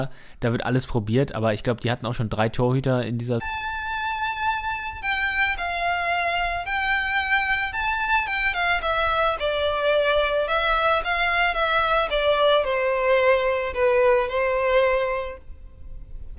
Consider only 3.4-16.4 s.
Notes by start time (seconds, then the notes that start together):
3.40 A5
5.01 G5
5.57 F5
6.65 G5
7.72 A5
8.26 G5
8.53 F5
8.82 E5
9.39 D5
10.48 E5
11.04 F5
11.54 E5
12.10 D5
12.64 C5
13.74 B4
14.28 C5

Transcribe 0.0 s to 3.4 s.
Ja. Da wird alles probiert, aber ich glaube, die hatten auch schon drei Torhüter in dieser